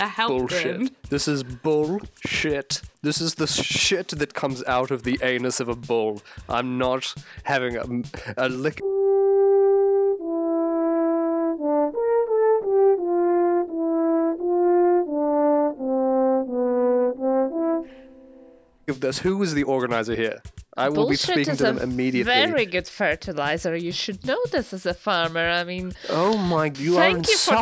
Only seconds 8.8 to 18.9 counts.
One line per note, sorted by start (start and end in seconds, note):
8.80 10.19 G4
10.19 11.57 E4
11.57 11.92 D4
11.94 12.27 A#4
12.27 12.62 A4
12.62 12.97 G4
12.97 13.67 F4
13.68 14.38 E4
14.38 15.05 F4
15.05 15.75 D4
15.77 16.46 C4
16.46 17.15 B3
17.16 17.50 C4
17.50 17.85 E4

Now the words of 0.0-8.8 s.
help bullshit. them. This is bullshit. This is the shit that comes out of the anus of a bull. I'm not having a, a lick